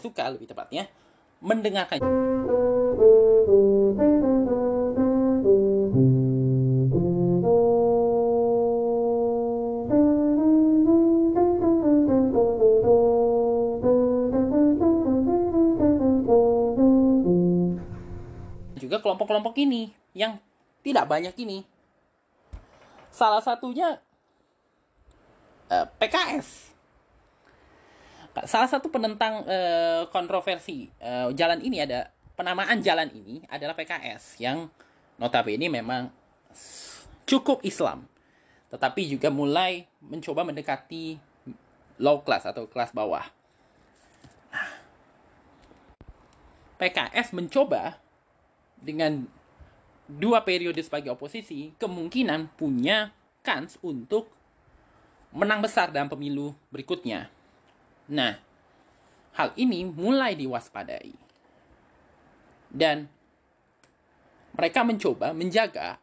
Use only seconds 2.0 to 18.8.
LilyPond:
\new Staff \with { instrumentName = "tuba" } { \time 4/4 \tempo 4 = 122 c'4 b4 a4 g4 | d'8 c'8 b4 c'4 g4 | c2 f4 ais4~ | ais1 |
d'4 dis'4 e'4 f'8 e'8 | d'8 c'8 ais8 a8 ais2 | b4 c'8 d'8 e'8 c'8 f'8 e'8 | d'8 c'8 ais4 c'4 f4 | }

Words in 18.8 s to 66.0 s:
juga kelompok-kelompok ini yang tidak banyak ini. Salah satunya Eh, PKS. Salah satu penentang uh, kontroversi uh, jalan ini ada penamaan jalan ini adalah PKS yang notabene memang cukup Islam, tetapi juga mulai mencoba mendekati low class atau kelas bawah. PKS mencoba dengan dua periode sebagai oposisi kemungkinan punya kans untuk menang besar dalam pemilu berikutnya. Nah, hal ini mulai diwaspadai. Dan mereka mencoba menjaga